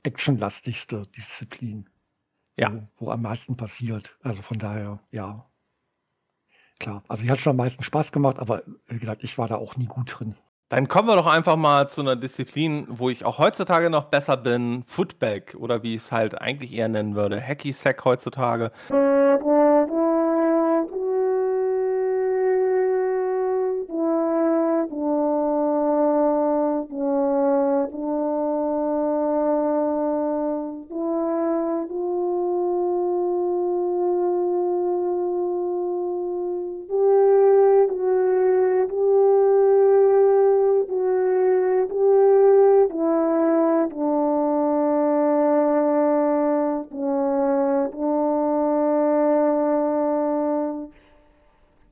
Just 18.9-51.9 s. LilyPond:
\new Staff \with { instrumentName = "horn" } { \time 4/4 \tempo 4 = 60 cis'8 d'8 e'4 fis'2~ | fis'4 e'4 d'2 | cis'4 d'2. | e'4 f'2.~ |
f'2 g'4 fis'4 | g'2 fis'4 g'4 | e'4 d'2. | cis'4 d'2. | }